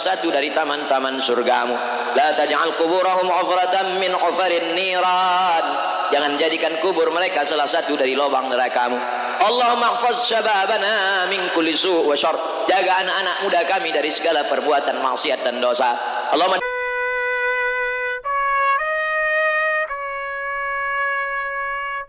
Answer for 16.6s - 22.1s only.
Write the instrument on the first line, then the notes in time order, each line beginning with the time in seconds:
trumpet
16.60 B4
18.24 C#5
18.78 D#5
19.88 C#5